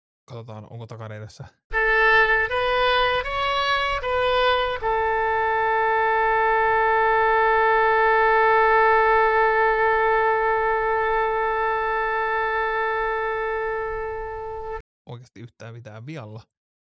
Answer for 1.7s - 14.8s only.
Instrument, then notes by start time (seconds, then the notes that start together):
oboe
1.72 A4
2.49 B4
3.24 C#5
4.02 B4
4.81 A4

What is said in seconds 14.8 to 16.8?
oikeasti yhtään mitään vialla.